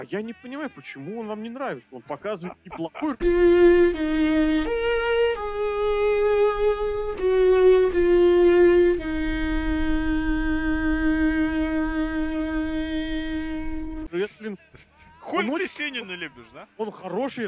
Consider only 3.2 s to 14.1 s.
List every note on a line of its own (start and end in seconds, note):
3.21 3.94 F4
3.94 4.65 D#4
4.65 5.35 A#4
5.35 7.15 G#4
7.18 7.90 F#4
7.92 8.98 F4
8.98 14.04 D#4